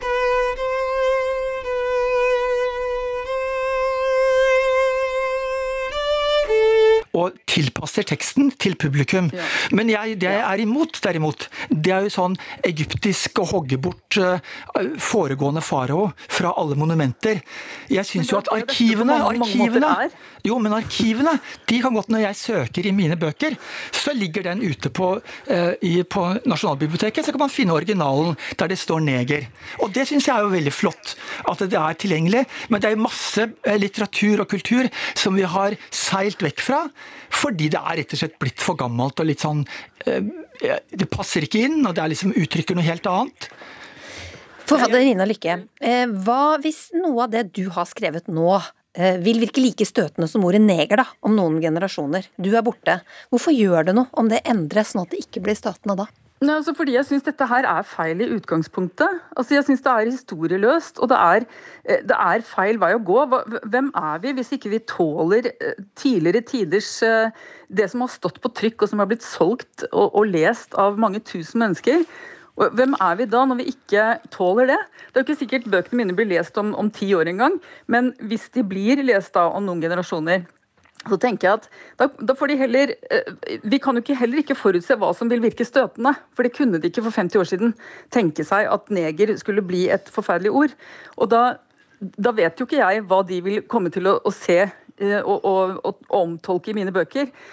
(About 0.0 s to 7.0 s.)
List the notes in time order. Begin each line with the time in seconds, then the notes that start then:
0.01 B4
0.56 C5
1.63 B4
3.25 C5
5.91 D5
6.48 A4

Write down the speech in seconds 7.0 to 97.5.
og tilpasser teksten til publikum. Ja. Men jeg, det jeg er imot, derimot, det er jo sånn egyptisk å hogge bort uh, foregående farao fra alle monumenter. Jeg syns jo at arkivene, arkivene Jo, men arkivene, de kan godt Når jeg søker i mine bøker, så ligger den ute på, i, på Nasjonalbiblioteket, så kan man finne originalen der det står 'neger'. Og det det syns jeg er jo veldig flott at det er tilgjengelig. Men det er masse eh, litteratur og kultur som vi har seilt vekk fra. Fordi det er rett og slett blitt for gammelt og litt sånn eh, Det passer ikke inn, og det er liksom uttrykker noe helt annet. Forfatter Nina Lykke, eh, hva hvis noe av det du har skrevet nå vil virke like støtende som ordet neger da, om noen generasjoner. Du er borte. Hvorfor gjør det noe om det endres, sånn at det ikke blir støtende da? Nei, altså fordi jeg syns dette her er feil i utgangspunktet. Altså Jeg syns det er historieløst, og det er, eh, det er, feil vei å gå. Hvem er vi hvis ikke vi tåler eh, tidligere tiders eh, Det som har stått på trykk og som har blitt solgt og, og lest av mange tusen mennesker. Hvem er vi da, når vi ikke tåler det? Det er jo ikke sikkert bøkene mine blir lest om, om ti år engang, men hvis de blir lest da om noen generasjoner, så tenker jeg at da, da, får de heller eh, Vi kan jo ikke, heller ikke forutse hva som vil virke støtende. For det kunne de ikke for 50 år siden tenke seg at neger skulle bli et forferdelig ord. Og da, da vet jo ikke jeg hva de vil komme til å, å se eh, og, og, og, omtolke i mine bøker.